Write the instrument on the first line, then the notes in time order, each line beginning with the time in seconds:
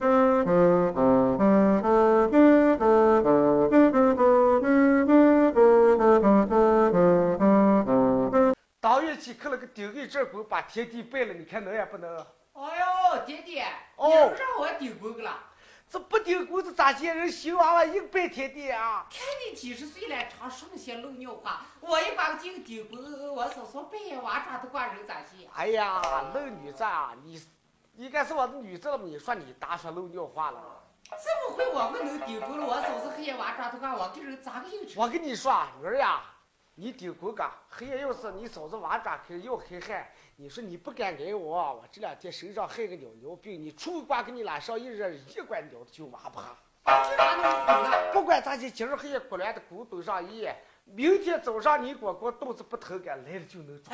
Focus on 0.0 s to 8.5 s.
bassoon
0.01 C4
0.45 F3
0.95 C3
1.37 G3
1.82 A3
2.31 D4
2.79 A3
3.22 D3
3.70 D4
3.91 C4
4.16 B3
4.60 C#4
5.06 D4
5.54 A#3
5.97 A3
6.21 G3
6.49 A3
6.91 F3
7.38 G3
7.84 C3
8.31 C4